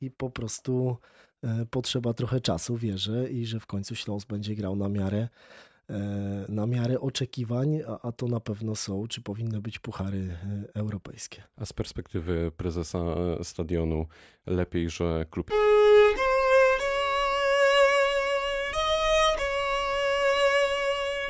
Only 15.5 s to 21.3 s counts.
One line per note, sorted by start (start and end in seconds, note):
15.50 16.15 G#4
16.17 16.79 C5
16.79 18.73 C#5
18.73 19.37 D#5
19.37 21.29 C#5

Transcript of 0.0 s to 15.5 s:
i po prostu e, potrzeba trochę czasu, wierzę, i że w końcu Śląsk będzie grał na miarę, e, na miarę oczekiwań, a, a to na pewno są, czy powinny być puchary e, europejskie. A z perspektywy prezesa stadionu, lepiej, że klub